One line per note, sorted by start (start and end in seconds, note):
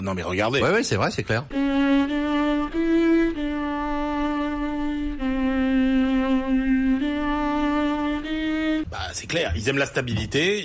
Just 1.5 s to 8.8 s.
1.52 2.08 C#4
2.08 2.69 D4
2.73 3.34 E4
3.34 5.18 D4
5.18 7.00 C4
7.00 8.23 D4
8.23 8.84 D#4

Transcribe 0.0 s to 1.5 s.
Non mais regardez. Ouais, ouais, c'est vrai, c'est clair.